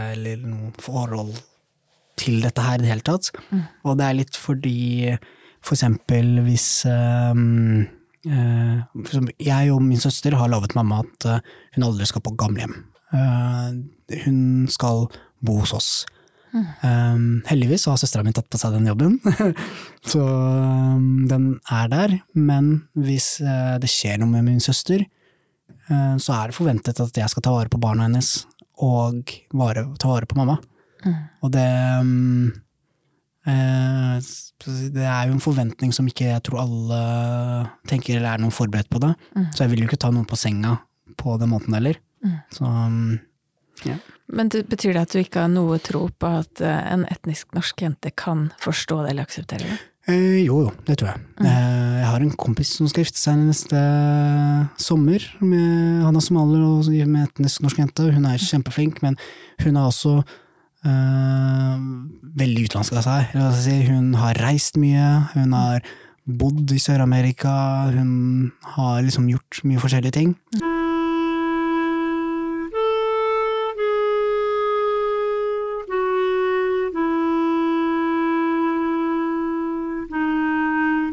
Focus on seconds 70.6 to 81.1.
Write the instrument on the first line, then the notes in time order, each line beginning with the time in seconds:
clarinet
70.60 E4
72.71 A4
73.74 G#4
75.87 F#4
76.92 E4
80.08 D#4